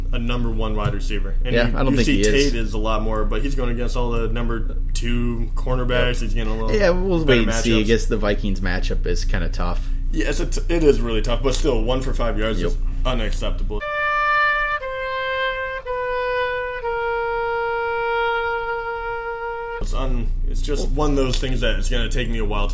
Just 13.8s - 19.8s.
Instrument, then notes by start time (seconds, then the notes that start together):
oboe
13.80 D5
14.80 C5
15.85 B4
16.82 A#4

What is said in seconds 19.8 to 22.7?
It's un. It's just one of those things that it's going to take me a while to